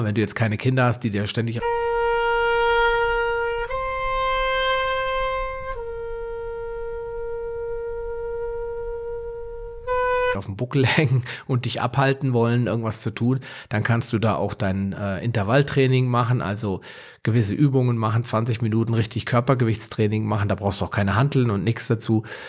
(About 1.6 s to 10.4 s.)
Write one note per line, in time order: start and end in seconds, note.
1.60 3.67 A#4
3.69 5.75 C5
5.75 9.86 A#4
9.86 10.35 B4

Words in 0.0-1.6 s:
Wenn du jetzt keine Kinder hast, die dir ständig